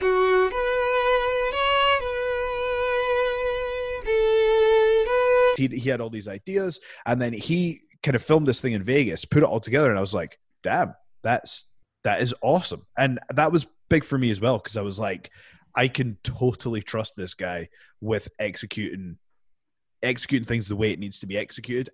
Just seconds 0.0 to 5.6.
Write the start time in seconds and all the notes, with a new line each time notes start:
0.01 F#4
0.51 B4
1.52 C#5
2.00 B4
4.05 A4
5.06 B4